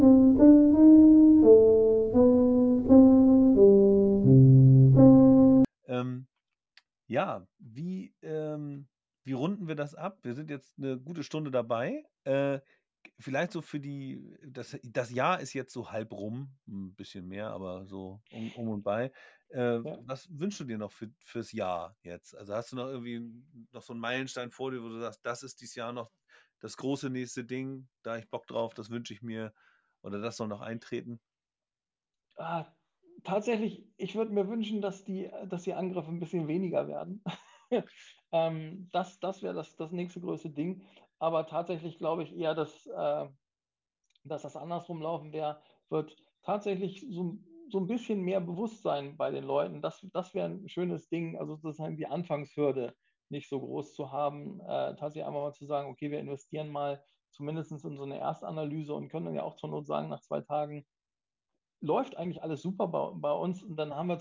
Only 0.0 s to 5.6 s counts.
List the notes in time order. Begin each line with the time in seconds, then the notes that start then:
0.00 C4
0.38 D4
0.73 D#4
1.42 A3
2.13 B3
2.88 C4
3.55 G3
4.24 C3
4.95 C4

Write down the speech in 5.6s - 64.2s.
Ähm, ja, wie, ähm, wie runden wir das ab? Wir sind jetzt eine gute Stunde dabei. Äh, vielleicht so für die, das, das Jahr ist jetzt so halb rum, ein bisschen mehr, aber so um, um und bei. Äh, Ja. was wünschst du dir noch für, fürs Jahr jetzt? Also hast du noch irgendwie noch so einen Meilenstein vor dir, wo du sagst, das ist dieses Jahr noch das große nächste Ding, da ich Bock drauf, das wünsche ich mir. Oder das soll noch eintreten? Ah, tatsächlich, ich würde mir wünschen, dass die, dass die Angriffe ein bisschen weniger werden. ähm, das das wäre das, das nächste größte Ding. Aber tatsächlich glaube ich eher, dass, äh, dass das andersrum laufen wär, wird. Tatsächlich so, so ein bisschen mehr Bewusstsein bei den Leuten. Das, das wäre ein schönes Ding. Also sozusagen die Anfangshürde nicht so groß zu haben. Äh, tatsächlich einfach mal zu sagen, okay, wir investieren mal zumindest in so eine Erstanalyse und können dann ja auch zur Not sagen, nach zwei Tagen, läuft eigentlich alles super bei, bei uns und dann haben wir mhm.